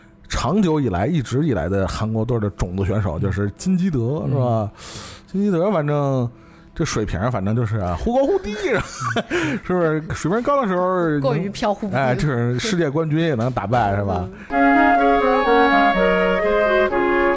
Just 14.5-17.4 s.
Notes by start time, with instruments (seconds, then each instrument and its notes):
14.50 bassoon C#4, clarinet C#4, oboe G#4, flute F5
14.74 bassoon D#4
14.95 bassoon C#4, clarinet G#4, oboe C#5
15.20 bassoon C4, flute F#5
15.34 flute G#5
15.44 bassoon A#3, clarinet C#4, flute F#5
15.70 bassoon G#3, flute F5
15.93 bassoon F#3, clarinet A#4, flute D#5
16.39 bassoon G#3, clarinet G#4, oboe C5
16.65 clarinet F#4
16.88 bassoon C#3, clarinet F4, oboe G#4, flute C#5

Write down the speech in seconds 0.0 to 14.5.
长久以来，一直以来的韩国队的种子选手就是金基德，是吧？金基德，反正这水平，反正就是啊，忽高忽低，是不是？水平高的时候过于飘忽。哎，这是世界冠军也能打败，是吧？